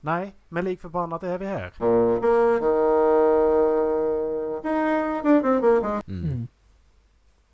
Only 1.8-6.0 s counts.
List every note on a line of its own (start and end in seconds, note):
1.80 2.19 A#2
2.21 2.60 A#3
2.60 4.61 D#3
4.63 5.23 D#4
5.23 5.42 D4
5.42 5.61 C4
5.61 5.81 A#3
5.82 6.01 G#3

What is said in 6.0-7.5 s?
Mm. Mm.